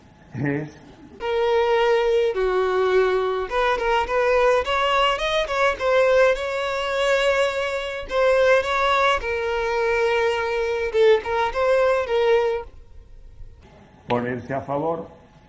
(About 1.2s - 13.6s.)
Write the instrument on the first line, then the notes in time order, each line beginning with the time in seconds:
violin
1.20 A#4
2.34 F#4
3.49 B4
3.78 A#4
4.07 B4
4.64 C#5
5.18 D#5
5.47 C#5
5.79 C5
6.35 C#5
8.09 C5
8.63 C#5
9.20 A#4
10.92 A4
11.24 A#4
11.53 C5
12.06 A#4